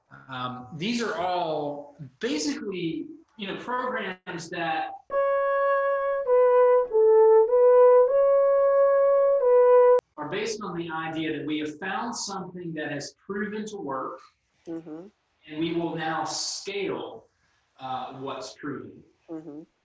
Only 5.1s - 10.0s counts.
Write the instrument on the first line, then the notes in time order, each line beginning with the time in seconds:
horn
5.10 C#5
6.26 B4
6.91 A4
7.48 B4
8.07 C#5
9.40 B4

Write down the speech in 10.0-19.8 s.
are based on the idea that we have found something that has proven to work, mm-hmm. and we will now scale uh, what's proven. Mm-hmm.